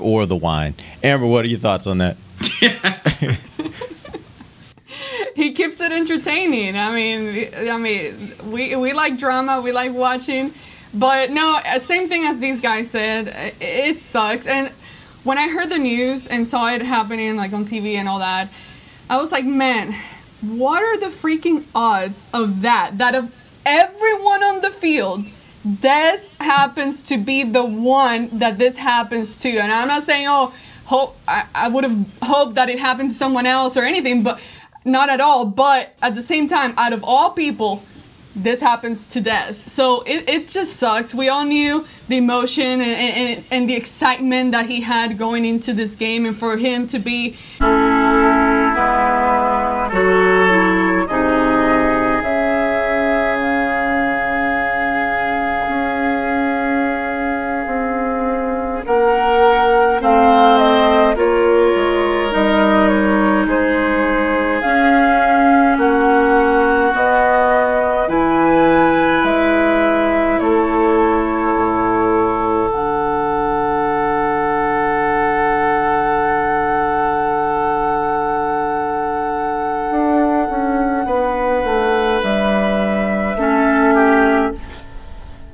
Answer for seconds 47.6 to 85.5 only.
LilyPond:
<<
  \new Staff \with { instrumentName = "flute" } { \time 4/4 \tempo 4 = 52 a'4 b'4 cis''4 dis''4 | e''4 f''2.~ | f''4.~ f''16 fis''4 f''8 dis''8 cis''16~ | cis''8. dis''8 cis''8 c''4 f''4 fis''16~ |
fis''8. dis''4 gis''4 e''4 cis''16~ | cis''4.~ cis''16 fis''2~ fis''16~ | fis''1~ | fis''2 e''2 | }
  \new Staff \with { instrumentName = "oboe" } { \time 4/4 e'2 a'4 gis'4~ | gis'1~ | gis'4.~ gis'16 ais'4 c''4 ais'16~ | ais'4.~ ais'16 gis'2 fis'16~ |
fis'4.~ fis'16 b'2 a'16~ | a'1~ | a'1~ | a'4 b'2 a'8 g'8 | }
  \new Staff \with { instrumentName = "clarinet" } { \time 4/4 cis'4 b4 fis'8 e'8 dis'4 | cis'1~ | cis'2~ cis'8. c'4 f'16~ | f'8. dis'2 cis'4~ cis'16~ |
cis'8. b4 e'2~ e'16~ | e'4.~ e'16 d'2~ d'16~ | d'1~ | d'2. cis'4 | }
  \new Staff \with { instrumentName = "bassoon" } { \time 4/4 a4 gis4 fis4 c4 | cis2. cis'4~ | cis'8. c'4 ais4 a4 ais16~ | ais16 gis8 g4 gis4 cis'4 ais16~ |
ais8. b4 e4 gis4 a16~ | a8. a,4 d2~ d16~ | d1 | d'8 cis'8 b8 a8 g4 a4 | }
>>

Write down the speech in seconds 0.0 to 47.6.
or the wine. Amber, what are your thoughts on that? he keeps it entertaining. I mean, I mean, we we like drama, we like watching, but no, uh, same thing as these guys said. It sucks. And when I heard the news and saw it happening like on TV and all that, I was like, man, what are the freaking odds of that? That of everyone on the field Dez happens to be the one that this happens to. And I'm not saying, oh, hope I, I would have hoped that it happened to someone else or anything, but not at all. But at the same time, out of all people, this happens to Dez. So it, it just sucks. We all knew the emotion and, and, and the excitement that he had going into this game, and for him to be